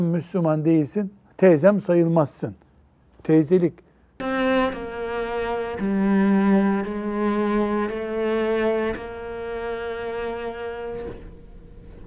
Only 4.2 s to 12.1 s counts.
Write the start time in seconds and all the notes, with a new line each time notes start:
4.20 C4
4.72 A#3
5.78 G3
6.84 G#3
7.89 A3
8.95 A#3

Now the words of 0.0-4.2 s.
Müslüman değilsin, teyzem sayılmazsın. Teyzelik